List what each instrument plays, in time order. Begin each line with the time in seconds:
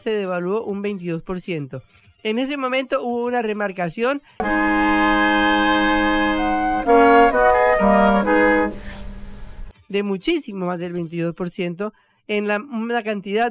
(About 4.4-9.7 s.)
4.40 bassoon G#3, clarinet D#4, oboe C5, flute G#5
6.36 flute F#5
6.84 bassoon A#3, clarinet C#4, oboe C#5, flute F5
7.30 bassoon B3, clarinet B3, oboe F#4, flute D#5
7.52 oboe G#4
7.78 bassoon G3, clarinet A#3, oboe A#4
8.12 flute C#5
8.22 bassoon G#3, clarinet D#4, oboe G#4, flute B4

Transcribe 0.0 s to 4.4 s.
se devaluó un 22%. En ese momento hubo una remarcación